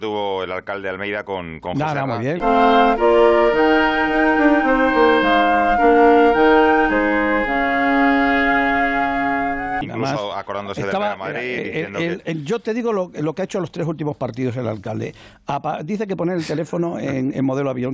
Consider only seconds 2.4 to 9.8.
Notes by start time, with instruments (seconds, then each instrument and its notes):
2.40 bassoon A3, clarinet C4, oboe C5, flute F5
2.96 bassoon A#3, clarinet F4, oboe A#4, flute D5
3.51 bassoon D#3, clarinet D#4, flute G5
4.08 bassoon D#4
4.37 bassoon D4
4.63 bassoon C4, oboe C5
4.94 bassoon A#3
5.21 bassoon G#3, flute F5
5.77 bassoon A#3, clarinet D4, oboe A#4
6.33 bassoon D#3, clarinet D#4, flute G5
6.88 bassoon G#3, oboe G#4, flute C5
7.44 bassoon C#3, clarinet C#4, flute F5
9.57 flute F#5